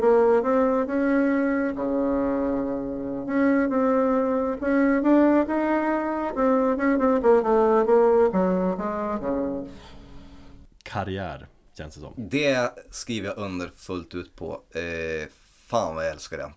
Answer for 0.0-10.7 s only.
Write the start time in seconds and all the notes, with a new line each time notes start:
0.00 A#3
0.42 C4
0.86 C#4
1.75 C#3
3.26 C#4
3.69 C4
4.61 C#4
5.02 D4
5.47 D#4
6.34 C4
6.77 C#4
6.98 C4
7.22 A#3
7.42 A3
7.85 A#3
8.32 F#3
8.77 G#3
9.19 C#3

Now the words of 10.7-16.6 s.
karriär Känns det som det skriver jag under fullt ut på. Eh, fan vad jag älskar det.